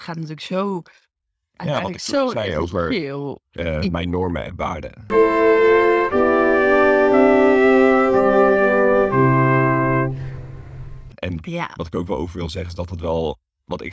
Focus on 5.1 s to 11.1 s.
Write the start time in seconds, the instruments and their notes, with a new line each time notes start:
5.10 tuba A3, horn E4, violin A4, trumpet C5
5.58 horn F4
6.10 tuba B3, horn E4, violin G4, trumpet D5
6.61 horn D4
7.11 tuba C4, trumpet E5
7.62 horn C4
8.13 tuba G3, trumpet D5
8.59 horn B3
9.11 tuba C3, horn E4, trumpet C5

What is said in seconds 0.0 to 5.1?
gaat natuurlijk zo uiteindelijk wat ik zo zei over- essentieel. Eh, mijn normen en waarden.